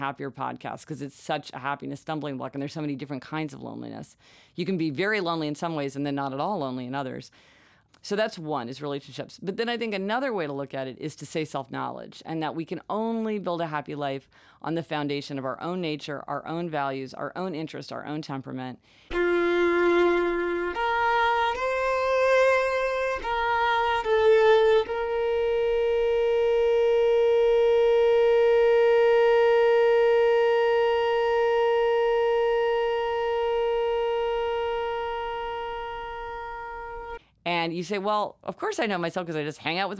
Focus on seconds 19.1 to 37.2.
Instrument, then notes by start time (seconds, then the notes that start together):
violin
19.13 F4
20.74 A#4
21.55 C5
23.22 A#4
24.04 A4
24.86 A#4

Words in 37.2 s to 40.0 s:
And you say, well, of course I know myself because I just hang out with